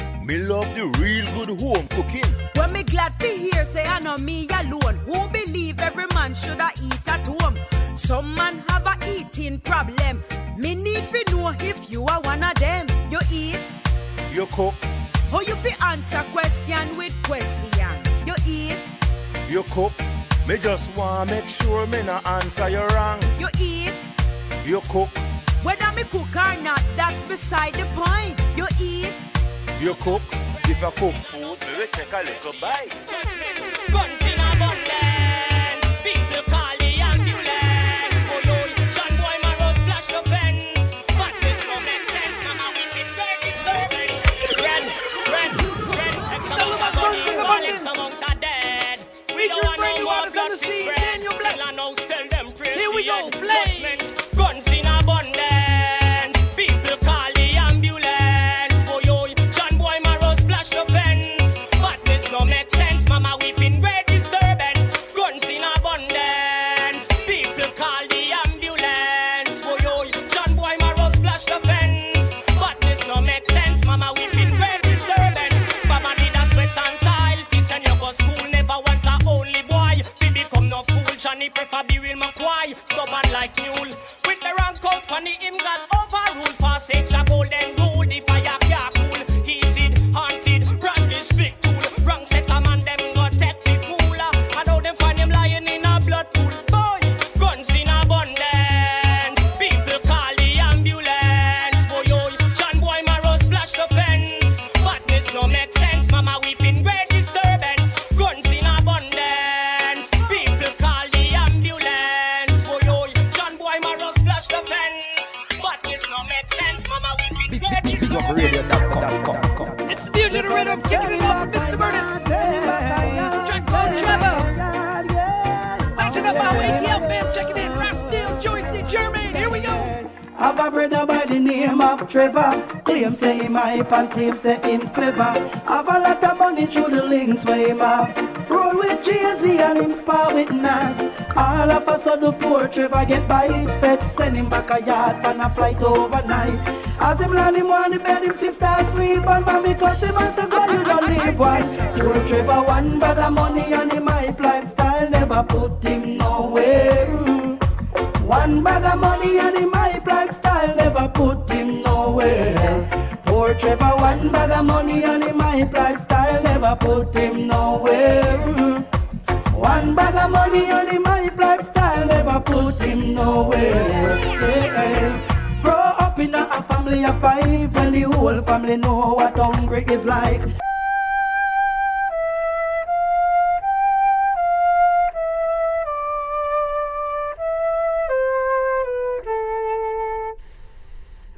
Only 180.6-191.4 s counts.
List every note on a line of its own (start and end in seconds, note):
180.60 182.10 G5
182.10 182.85 E5
182.85 183.60 F5
183.60 184.35 G5
184.35 185.10 F5
185.13 185.85 E5
185.85 187.35 D5
187.37 188.09 E5
188.09 188.83 C5
188.83 189.21 B4
189.25 190.37 A4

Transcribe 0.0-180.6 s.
Me love the real good home cooking. When me glad to hear say I know me alone. Who believe every man shoulda eat at home? Some man have a eating problem. Me need to know if you are one of them. You eat? You cook, How you fi answer question with question? You eat? you cook. Me just want make sure me no answer you wrong. You eat? You cook, Whether me cook or not, that's beside the point. You eat? you cook. If I cook food, me will take a little bite. No Johnny prefer be real McCoy. Stubborn like mule. With the wrong funny him got overruled. Sake of golden rule. The fire can't cool. Heated, haunted, brandish big. Disturbance. It's the fusion of rhythm, kicking it off Mr. Burtis. Track called Trevor. Matching up our ATL fam, checking in. Rasdale, Joycey, Jermaine. Here we go. Have a brother by the name of Trevor. Claim say him hype and claim say him clever. Have a lot of money through the links him have. Roll with Jay-Z and spar with Nas. All of a sudden poor Trevor get by it fed. Send him back a yard on a flight overnight. As him land him on the bed, him sister sleep. And mommy cuss him and say, girl you don't live one. Poor Trevor one bag of money and him hype lifestyle never put him nowhere. One bag of money and him hype lifestyle never put him nowhere. Poor Trevor, one bag of money and him hype lifestyle never put him nowhere. One bag of money and him hype lifestyle never put him nowhere. A, a family of five when the whole family know what hungry is like.